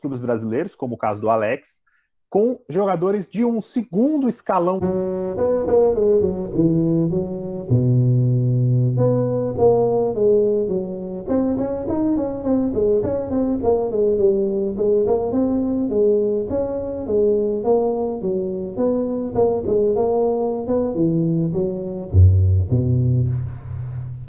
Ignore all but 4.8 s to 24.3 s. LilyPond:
\new Staff \with { instrumentName = "tuba" } { \time 4/4 \tempo 4 = 104 fis4 b8 ais8 gis8 fis8 e4 | fis4 b,2~ b,16 b8.~ | b16 ais4 gis4 fis4 c'8 cis'16~ | cis'16 dis'8 cis'8 c'8 gis8 cis'8 c'8 ais8 gis16~ |
gis16 g4 gis8 ais8 c'4 gis8.~ | gis16 cis'4 gis4 ais4 fis8.~ | fis16 b4 ais8 gis8 ais4~ ais16 b8 | e4 fis4 fis,4 b,4 | }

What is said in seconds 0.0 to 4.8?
clubes brasileiros, como o caso do Alex, com jogadores de um segundo escalão